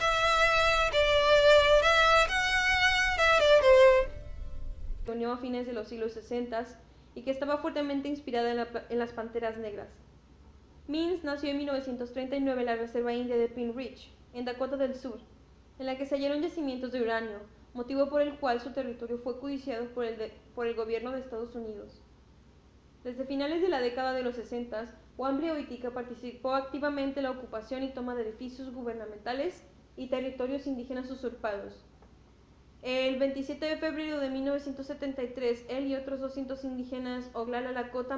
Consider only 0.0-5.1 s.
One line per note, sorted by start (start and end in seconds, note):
0.00 0.90 E5
0.92 1.82 D5
1.82 2.27 E5
2.28 3.17 F#5
3.17 3.39 E5
3.39 3.61 D5
3.61 4.06 C5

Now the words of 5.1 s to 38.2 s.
unió a fines de los siglos 60 y que estaba fuertemente inspirada en, las Panteras Negras. Means nació en 1939 en la reserva india de Pine Ridge, en Dakota del Sur, en la que se hallaron yacimientos de uranio, motivo por el cual su territorio fue codiciado por el, por el gobierno de Estados Unidos. Desde finales de la década de los 60, Wambly Oitica participó activamente en la ocupación y toma de edificios gubernamentales y territorios indígenas usurpados. El 27 de febrero de 1973, él y otros 200 indígenas Oglala Lakota,